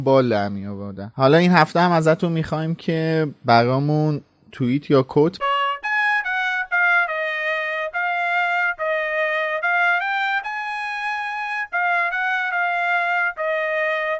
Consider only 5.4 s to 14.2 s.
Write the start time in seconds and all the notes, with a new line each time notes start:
5.40 C#5
5.82 G#5
6.24 F#5
6.70 F5
7.07 D#5
7.93 F5
8.78 D#5
9.62 F5
10.00 G5
10.43 G#5
11.71 F5
12.11 F#5
12.51 F5
13.36 D#5